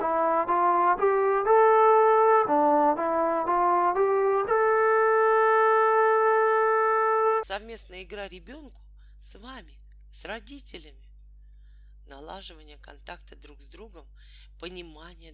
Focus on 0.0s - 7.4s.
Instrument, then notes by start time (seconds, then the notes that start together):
trombone
0.00 E4
0.47 F4
0.98 G4
1.45 A4
2.47 D4
2.96 E4
3.45 F4
3.95 G4
4.47 A4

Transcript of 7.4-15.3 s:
совместная игра ребенку с вами, с родителями? Налаживание контакта друг с другом, понимание